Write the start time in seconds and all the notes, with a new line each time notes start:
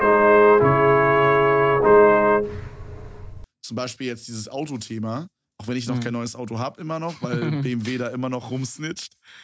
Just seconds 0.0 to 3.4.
0.00 G#3 D#4 G#4 C5
0.59 C#3 E4 C#5
1.82 G#3 D#4 C5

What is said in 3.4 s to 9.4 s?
Zum Beispiel jetzt dieses Autothema. Auch wenn ich noch Mhm. kein neues Auto habe, immer noch, weil BMW da immer noch rumsnitcht.